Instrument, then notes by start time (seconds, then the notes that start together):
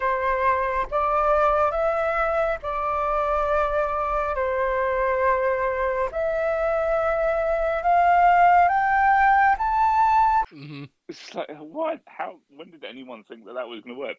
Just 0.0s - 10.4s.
flute
0.00 C5
0.91 D5
1.71 E5
2.62 D5
4.35 C5
6.11 E5
7.82 F5
8.68 G5
9.57 A5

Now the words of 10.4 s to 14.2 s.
mhm, It's like what? How? When did anyone think that that was going to work?